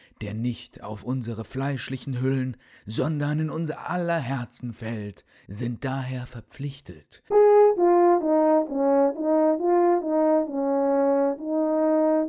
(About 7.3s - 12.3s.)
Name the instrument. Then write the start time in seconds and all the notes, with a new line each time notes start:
horn
7.30 G#4
7.76 F4
8.20 D#4
8.68 C#4
9.15 D#4
9.58 F4
10.01 D#4
10.46 C#4
11.38 D#4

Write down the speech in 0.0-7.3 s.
der nicht auf unsere fleischlichen Hüllen, sondern in unser aller Herzen fällt, sind daher verpflichtet,